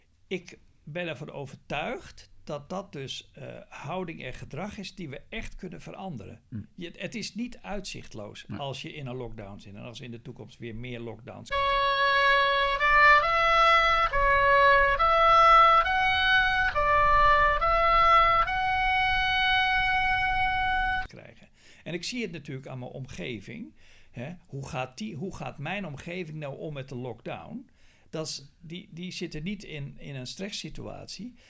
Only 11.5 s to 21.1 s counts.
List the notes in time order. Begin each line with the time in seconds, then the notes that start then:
11.50 C#5
12.79 D5
13.22 E5
14.11 C#5
14.98 E5
15.84 F#5
16.74 D5
17.60 E5
18.46 F#5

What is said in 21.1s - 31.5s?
krijgen. En ik zie het natuurlijk aan mijn omgeving. Hè? Hoe, gaat die, hoe gaat mijn omgeving nou om met de lockdown? Dat is, die, die zitten niet in, in een stresssituatie,